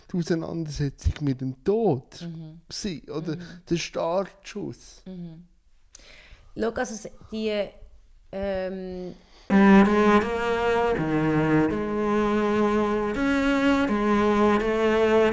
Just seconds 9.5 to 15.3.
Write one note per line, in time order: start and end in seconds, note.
9.50 9.86 G3
9.86 10.22 G#3
10.22 10.95 A#3
10.98 11.70 D#3
11.70 13.15 G#3
13.15 13.88 C#4
13.88 14.60 G#3
14.60 15.33 A3